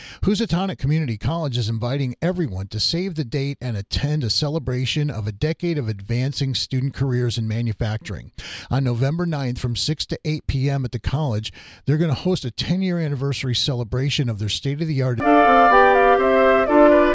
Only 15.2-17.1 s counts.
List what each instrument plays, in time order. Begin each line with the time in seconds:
15.20 bassoon D4, clarinet A4, oboe D5, flute F5
15.46 bassoon C4
15.68 bassoon B3, clarinet G4, flute G5
15.93 flute F5
16.18 bassoon C4, oboe C5, flute E5
16.66 bassoon D4, clarinet F4, oboe A4, flute D5
16.90 oboe B4